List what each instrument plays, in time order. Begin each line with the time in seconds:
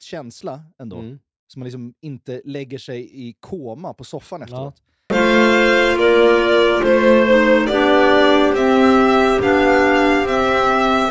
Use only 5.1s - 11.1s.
5.10 double bass A3, clarinet F4 C5, violin F5
5.95 double bass A#3, clarinet A#4, violin D5
6.81 double bass A3, clarinet C5, violin C5
7.27 clarinet D#4
7.66 double bass B3, clarinet D4 G4, violin D5
8.52 double bass C4, clarinet C4, violin E5
9.40 double bass B3, clarinet D4, violin F5
10.23 double bass C4, clarinet C4, violin E5